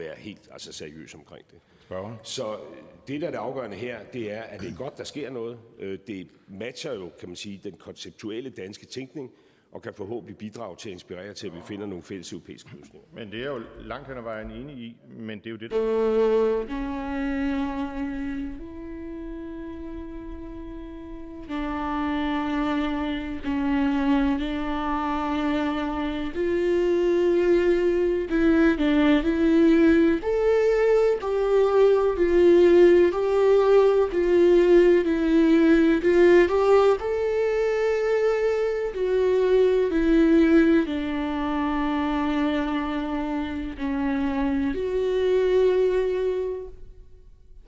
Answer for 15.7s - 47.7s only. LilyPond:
\new Staff \with { instrumentName = "viola" } { \time 4/4 \tempo 4 = 62 a4 cis'2 e'4~ | e'2 d'2 | cis'4 d'2 f'4~ | f'4 e'8 d'8 e'4 a'4 |
g'4 f'4 g'4 f'4 | e'4 f'8 g'8 a'2 | fis'4 e'4 d'2~ | d'4 cis'4 fis'2 | }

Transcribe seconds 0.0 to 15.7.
være helt altså seriøs omkring det. Spørgen. Så øh, det, der er det afgørende her, det er, at det er godt, der sker noget. Øh, det matcher jo, kan man sige, den konceptuelle danske tænkning og kan forhåbentlig bidrage til at inspirere til, at vi finder nogle fælles europæiske løsninger. Men det er jo langt hen ad vejen enig i, men det er jo det,